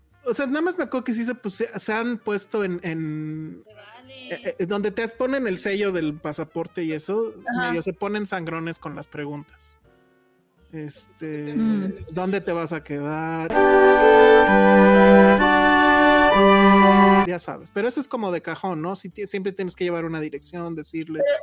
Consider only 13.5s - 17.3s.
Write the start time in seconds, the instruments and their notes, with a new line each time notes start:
13.50 cello B3, trombone D4, violin G4, clarinet G5
14.00 violin A4
14.46 cello G3, violin B4
14.93 trombone E4
15.37 cello D4, trombone F#4, violin D5, clarinet A5
16.31 cello G3, trombone G4, clarinet B5
16.80 trombone F#4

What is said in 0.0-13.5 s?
O sea, nada más me acuerdo que sí se, puse- se han puesto en, en- Se vale. eh, eh, donde te ponen el sello del pasaporte y eso, Ajá. medio se ponen sangrones con las preguntas. Este, Mm. ¿dónde te vas a quedar?